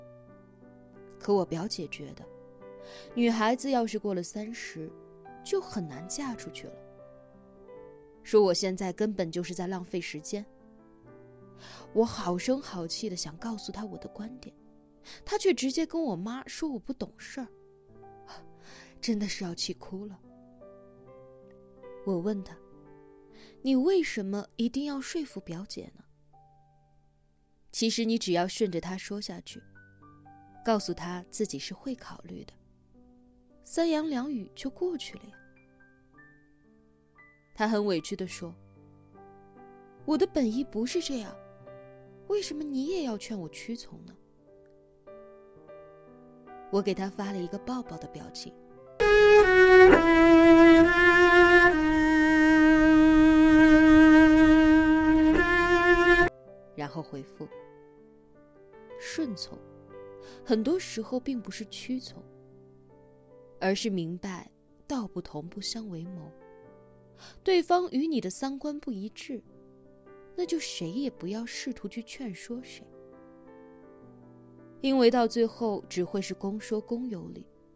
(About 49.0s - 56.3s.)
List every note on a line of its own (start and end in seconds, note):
49.00 49.43 G#4
49.43 49.88 F#4
49.94 50.84 E4
50.84 51.70 F4
51.70 55.34 D#4
55.36 56.27 F4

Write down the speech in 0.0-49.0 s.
可我表姐觉得，女孩子要是过了三十，就很难嫁出去了。说我现在根本就是在浪费时间。我好声好气的想告诉她我的观点，她却直接跟我妈说我不懂事儿，真的是要气哭了。我问他：“你为什么一定要说服表姐呢？”其实你只要顺着他说下去，告诉他自己是会考虑的，三言两语就过去了呀。他很委屈的说：“我的本意不是这样。”为什么你也要劝我屈从呢？我给他发了一个抱抱的表情，